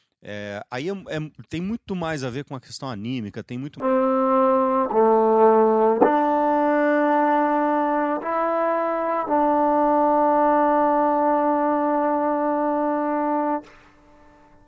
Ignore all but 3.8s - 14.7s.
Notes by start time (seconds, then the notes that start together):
3.80 C4
4.92 A3
6.03 D4
8.22 E4
9.26 D4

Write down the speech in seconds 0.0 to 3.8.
é, aí é- é- tem muito mais a ver com a questão anímica, tem muito